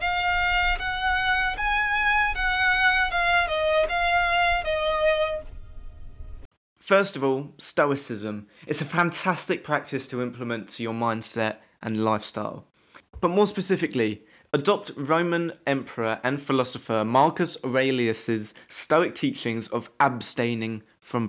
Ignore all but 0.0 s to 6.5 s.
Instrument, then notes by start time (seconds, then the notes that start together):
violin
0.00 F5
0.78 F#5
1.57 G#5
2.35 F#5
3.11 F5
3.47 D#5
3.89 F5
4.64 D#5